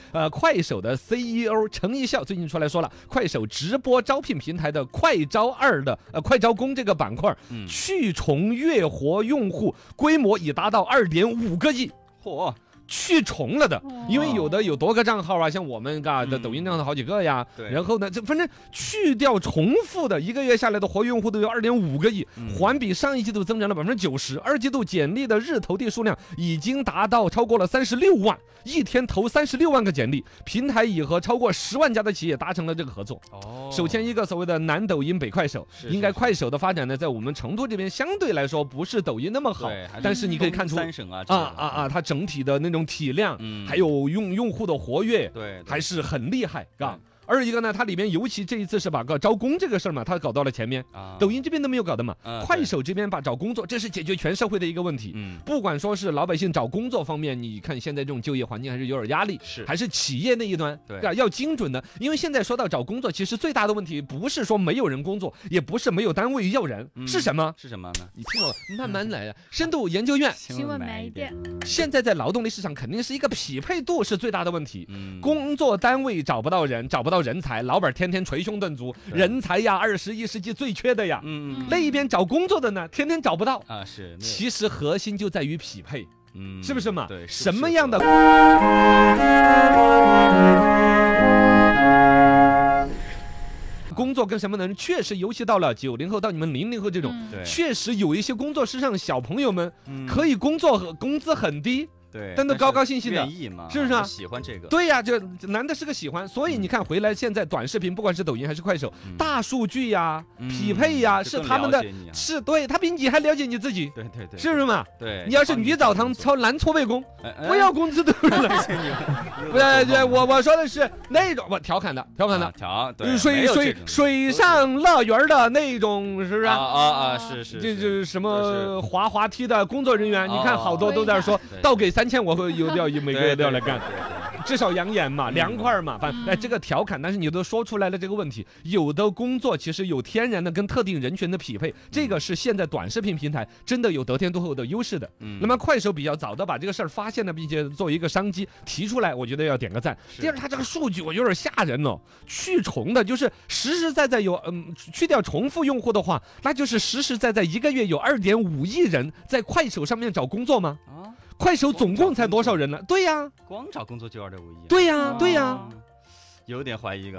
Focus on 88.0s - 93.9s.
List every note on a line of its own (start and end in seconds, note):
88.00 88.57 D#4
88.00 89.19 D#4
88.00 88.58 A#4
88.00 88.58 G5
88.58 89.16 G#3
88.58 89.17 C5
88.58 89.15 G#5
89.16 89.45 C#4
89.16 91.15 C#4
89.16 89.74 G#4
89.16 90.31 F5
89.45 89.73 C4
89.74 90.03 A#3
89.74 90.60 A#4
90.03 90.30 G#3
90.30 90.57 F#3
90.30 91.73 D#5
90.57 91.14 G#3
90.57 92.91 G#4
91.15 91.73 G#2
91.15 91.73 C4
91.73 92.88 C#3
91.73 92.90 C#4
91.73 92.88 F5